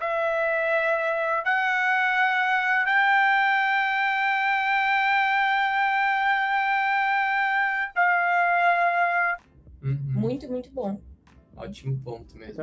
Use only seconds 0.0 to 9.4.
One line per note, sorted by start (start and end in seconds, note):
0.00 1.44 E5
1.44 2.86 F#5
2.86 7.92 G5
7.95 9.38 F5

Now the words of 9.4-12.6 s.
Uhum. Muito, muito bom. Ótimo ponto mesmo.